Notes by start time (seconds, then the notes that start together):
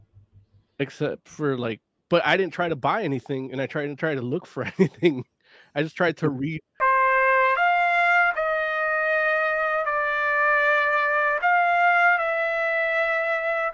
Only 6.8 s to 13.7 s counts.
6.80 C5
7.56 F5
8.35 D#5
9.85 D5
11.42 F5
12.18 E5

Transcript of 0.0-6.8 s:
except for like, but I didn't try to buy anything, and I tried to try to look for anything. I just tried to read